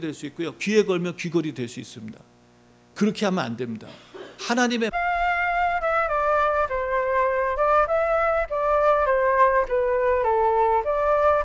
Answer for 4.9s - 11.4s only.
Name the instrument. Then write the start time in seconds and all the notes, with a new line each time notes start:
flute
4.92 F5
5.81 E5
6.08 D5
6.69 C5
7.57 D5
7.87 E5
8.50 D5
9.06 C5
9.68 B4
10.23 A4
10.84 D5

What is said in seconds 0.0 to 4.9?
될수 있고요. 귀에 걸면 귀걸이 될수 있습니다. 그렇게 하면 안 됩니다. 하나님의